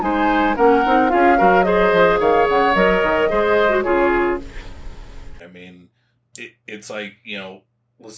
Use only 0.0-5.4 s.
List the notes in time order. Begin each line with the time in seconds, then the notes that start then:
0.00 G#3 D#4 C5 G#5
0.55 A#3 C#4 A#4 F#5
0.85 C4 D#4
1.09 C#4 F4 G#4 F5
1.37 F#3 F#4 A#4
1.63 G#4 C5 D#5
1.92 F3
2.19 D#3 C#5 F5
2.49 C#3 F#5
2.74 F#3 A#4 D#5
3.02 D#3
3.29 G#3 G#4 C5
3.69 F#4
3.81 C#3 F4 G#4 C#5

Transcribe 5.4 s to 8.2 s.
I mean, it, it's like, you know, let's